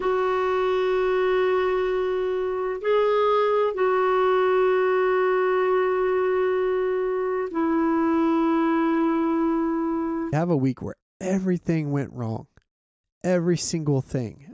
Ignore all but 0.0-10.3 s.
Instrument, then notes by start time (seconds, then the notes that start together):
clarinet
0.00 F#4
2.81 G#4
3.73 F#4
7.50 E4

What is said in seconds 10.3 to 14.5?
have a week where everything went wrong. Every single thing.